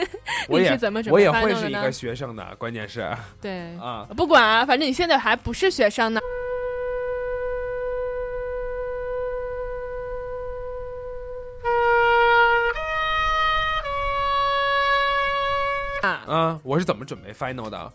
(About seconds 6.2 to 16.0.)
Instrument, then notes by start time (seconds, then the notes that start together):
oboe
6.20 B4
11.63 A#4
12.75 D#5
13.83 C#5